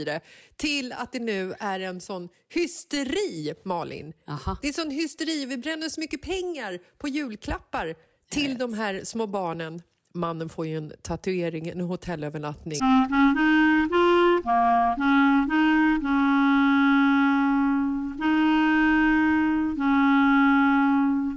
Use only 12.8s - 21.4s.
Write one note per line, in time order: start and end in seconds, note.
12.80 13.07 C4
13.09 13.34 C#4
13.34 13.87 D#4
13.89 14.42 F4
14.43 14.96 A#3
14.96 15.46 C#4
15.46 16.00 D#4
16.00 18.15 C#4
18.18 19.75 D#4
19.75 21.36 C#4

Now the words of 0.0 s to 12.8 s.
det till att det nu är en sån hysteri, Malin. Aha. Det är sån hysteri. Vi bränner så mycket pengar på julklappar till de här små barnen. Mannen får ju en tatuering, en hotellövernattning